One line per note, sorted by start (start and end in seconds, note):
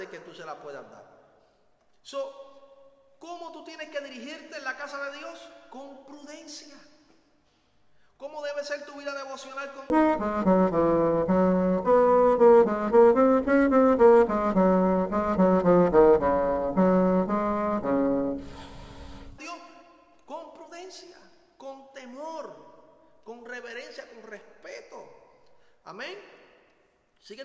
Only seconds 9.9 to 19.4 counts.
9.90 10.17 D#4
10.19 10.44 G#3
10.44 10.71 F#3
10.71 11.25 E3
11.27 11.81 F#3
11.83 12.37 B3
12.37 12.64 A#3
12.64 12.91 G#3
12.91 13.14 A#3
13.14 13.41 C4
13.46 13.70 C#4
13.70 13.97 C4
13.98 14.25 A#3
14.28 14.53 G#3
14.53 15.08 F#3
15.10 15.37 G#3
15.37 15.63 F#3
15.63 15.90 F3
15.91 16.19 D#3
16.19 16.73 C#3
16.75 17.26 F#3
17.26 17.81 G#3
17.82 18.36 C#3